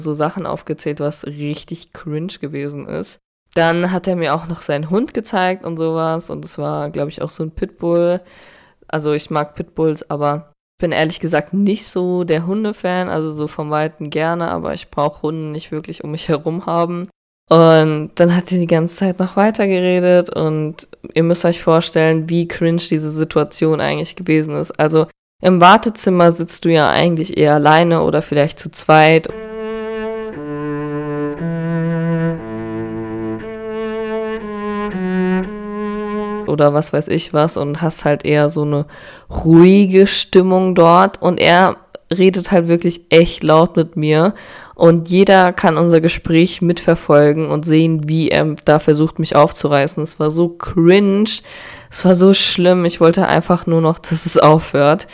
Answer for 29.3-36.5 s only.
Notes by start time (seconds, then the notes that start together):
29.30 A3
30.35 D3
31.39 E3
32.38 A2
33.41 A3
34.40 G#3
34.93 F#3
35.44 G#3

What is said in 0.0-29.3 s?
so Sachen aufgezählt, was richtig cringe gewesen ist. Dann hat er mir auch noch seinen Hund gezeigt und sowas und es war, glaube ich, auch so ein Pitbull. Also ich mag Pitbulls, aber bin ehrlich gesagt nicht so der Hundefan, also so vom Weiten gerne, aber ich brauche Hunde nicht wirklich um mich herum haben. Und dann hat er die ganze Zeit noch weiter geredet und ihr müsst euch vorstellen, wie cringe diese Situation eigentlich gewesen ist. Also im Wartezimmer sitzt du ja eigentlich eher alleine oder vielleicht zu zweit